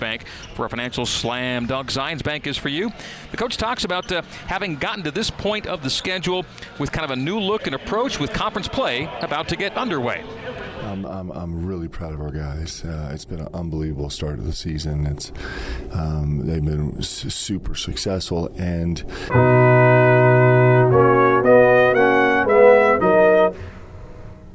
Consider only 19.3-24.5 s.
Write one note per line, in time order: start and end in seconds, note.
19.30 20.90 B2
19.30 20.93 D#4
19.30 22.43 F#4
19.30 20.88 B4
20.90 21.42 A#3
20.90 21.43 C#4
20.90 21.42 C#5
21.42 21.93 B3
21.42 21.96 B3
21.42 21.94 D#5
21.93 22.44 A#3
21.93 22.48 C#4
21.93 22.47 F#5
22.43 22.97 G#3
22.43 22.99 B3
22.43 22.95 B4
22.43 23.00 E5
22.99 23.53 F#3
22.99 23.51 D#4
22.99 23.54 A#4
22.99 23.53 D#5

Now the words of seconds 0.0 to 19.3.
Bank for a financial slam dunk. Zions Bank is for you. The coach talks about uh, having gotten to this point of the schedule with kind of a new look and approach with conference play about to get underway. I'm, I'm, I'm really proud of our guys. Uh, it's been an unbelievable start of the season. It's um, they've been super successful and